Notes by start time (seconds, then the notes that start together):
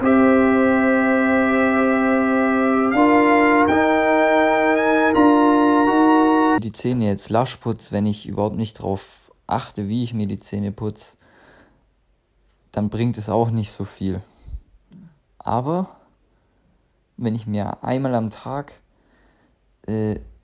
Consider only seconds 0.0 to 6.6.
0.00 C4 G4 C5 E5
2.90 D4 F4 A#4 F5
3.66 D#4 G5
4.76 G#5
5.14 D4 F4 A#5
5.86 D#4 F#4